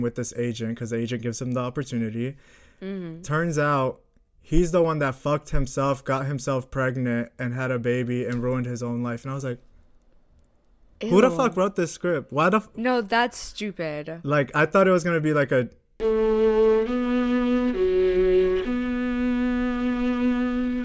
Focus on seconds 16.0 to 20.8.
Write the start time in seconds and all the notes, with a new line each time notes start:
16.00 A3
16.86 B3
17.74 F#3
18.65 B3